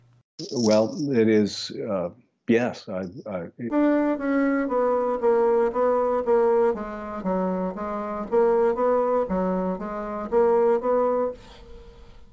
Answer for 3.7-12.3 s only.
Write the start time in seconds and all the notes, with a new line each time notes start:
3.70 D4
4.18 C#4
4.68 B3
5.20 A#3
5.72 B3
6.25 A#3
6.74 G#3
7.23 F#3
7.75 G#3
8.30 A#3
8.74 B3
9.28 F#3
9.78 G#3
10.30 A#3
10.80 B3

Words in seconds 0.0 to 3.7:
well, it is. Uh, yes, I, I,